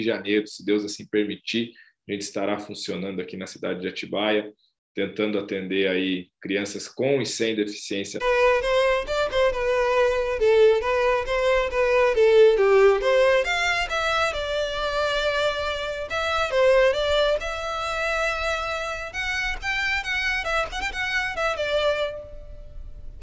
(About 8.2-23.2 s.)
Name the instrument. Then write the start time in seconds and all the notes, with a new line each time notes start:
violin
8.20 B4
8.61 C5
9.07 D5
9.31 C5
9.52 B4
10.39 A4
10.81 B4
11.26 C5
11.71 B4
12.15 A4
12.57 G4
13.01 C5
13.44 F5
13.89 E5
14.33 D5
16.10 E5
16.50 C5
16.93 D5
17.40 E5
19.12 F#5
19.62 G5
20.03 F#5
20.44 E5
20.72 F#5
20.81 G5
20.92 F#5
21.36 E5
21.56 D5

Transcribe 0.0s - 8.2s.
janeiro, se Deus assim permitir, a gente estará funcionando aqui na cidade de Atibaia, tentando atender aí crianças com e sem deficiência